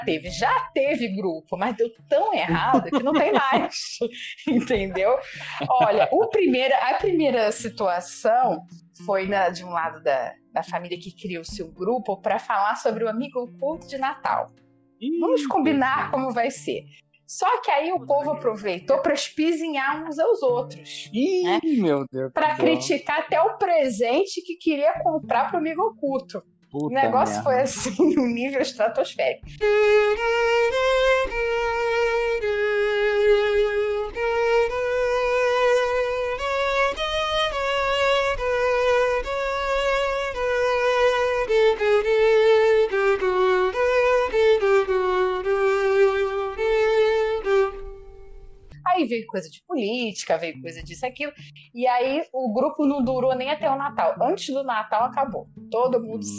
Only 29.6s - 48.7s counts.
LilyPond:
\new Staff \with { instrumentName = "violin" } { \time 4/4 \tempo 4 = 106 gis'4 ais'4 c''4 ais'4~ | ais'4 gis'2. | ais'4 b'2. | cis''4 dis''4 cis''4. b'8~ |
b'4 cis''2 b'4~ | b'4 a'8 gis'8 a'4. g'8 | fis'4 b'4 a'8 g'8 fis'4 | g'2 a'4. g'8 | }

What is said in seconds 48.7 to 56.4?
Aí veio coisa de política, veio coisa disso, aquilo. E aí o grupo não durou nem até o Natal. Antes do Natal acabou. Todo mundo Nossa.